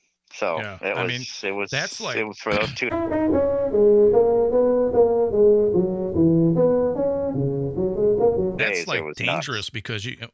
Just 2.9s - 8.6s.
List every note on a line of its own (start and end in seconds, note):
2.90 3.09 E4
3.10 3.30 D#4
3.32 3.71 C#4
3.71 4.12 G#3
4.12 4.51 A#3
4.51 4.91 B3
4.93 5.31 A#3
5.31 5.72 G#3
5.73 6.14 F#3
6.14 6.55 E3
6.55 6.95 B3
6.95 7.34 C#4
7.34 7.74 C#3
7.76 7.95 F#3
7.95 8.16 G#3
8.19 8.36 A#3
8.36 8.56 F#3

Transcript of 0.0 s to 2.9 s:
So Yeah, it I was mean, it was That's like it was for those 2